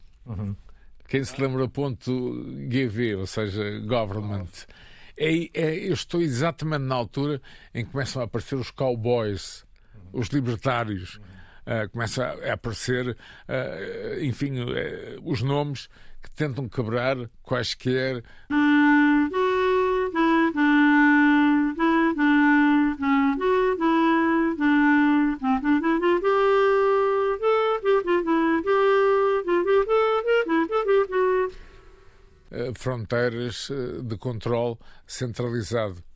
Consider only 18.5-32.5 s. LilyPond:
\new Staff \with { instrumentName = "clarinet" } { \time 4/4 \tempo 4 = 148 d'2 fis'2 | e'4 d'2. | e'4 d'2 cis'4 | fis'4 e'2 d'4~ |
d'4 c'8 d'8 e'8 f'8 g'4~ | g'2 a'4 g'8 f'8 | e'4 g'2 f'8 g'8 | a'4 ais'8 e'8 a'8 g'8 fis'4 | }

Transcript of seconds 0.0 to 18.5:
Uhum. Quem se lembra do ponto GV, ou seja, government? É, é, eu estou exatamente na altura em que começam a aparecer os cowboys, os libertários. Uh, começa a aparecer, uh, enfim, uh, os nomes que tentam quebrar quaisquer